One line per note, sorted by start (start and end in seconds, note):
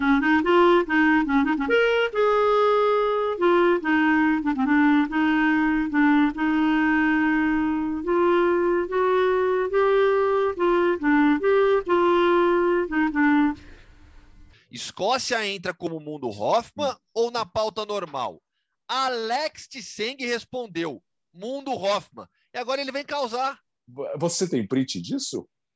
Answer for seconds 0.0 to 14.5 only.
0.00 0.20 C#4
0.20 0.41 D#4
0.43 0.85 F4
0.86 1.25 D#4
1.25 1.44 C#4
1.44 1.55 D#4
1.57 1.68 C#4
1.68 2.10 A#4
2.12 3.38 G#4
3.38 3.80 F4
3.80 4.42 D#4
4.42 4.52 D4
4.55 4.65 C4
4.65 5.07 D4
5.08 5.89 D#4
5.89 6.32 D4
6.35 8.03 D#4
8.03 8.88 F4
8.88 9.70 F#4
9.70 10.54 G4
10.56 10.98 F4
10.99 11.40 D4
11.40 11.82 G4
11.86 12.88 F4
12.88 13.09 D#4
13.11 13.53 D4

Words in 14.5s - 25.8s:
Escócia entra como mundo Hoffman ou na pauta normal? Alex Tseng respondeu: Mundo Hoffman. E agora ele vem causar. Você tem print disso?